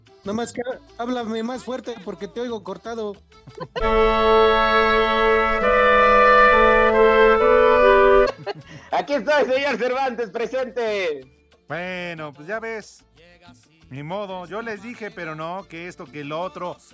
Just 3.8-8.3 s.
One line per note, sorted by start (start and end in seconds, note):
3.80 5.60 A3
3.80 5.58 A4
3.80 5.61 C#5
3.80 7.38 E5
5.60 6.50 G#3
5.60 6.94 B4
5.60 6.92 D5
6.50 7.38 A3
6.92 7.81 A4
6.92 7.37 C5
7.38 8.26 B3
7.38 8.26 B4
7.38 8.26 D5
7.81 8.26 G4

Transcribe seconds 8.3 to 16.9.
Aquí estoy, señor Cervantes, presente. Bueno, pues ya ves. Ni modo, yo les dije, pero no, que esto, que el otro.